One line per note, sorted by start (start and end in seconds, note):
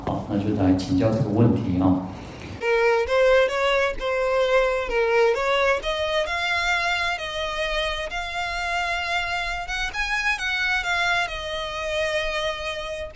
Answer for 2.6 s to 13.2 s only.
2.60 3.06 A#4
3.06 3.48 C5
3.48 3.94 C#5
3.99 4.88 C5
4.88 5.34 A#4
5.34 5.80 C#5
5.82 6.26 D#5
6.26 7.18 F5
7.18 8.09 D#5
8.10 9.67 F5
9.67 9.90 F#5
9.93 10.38 G#5
10.38 10.83 F#5
10.83 11.27 F5
11.27 13.11 D#5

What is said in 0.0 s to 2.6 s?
好，那就来请教这个问题哦。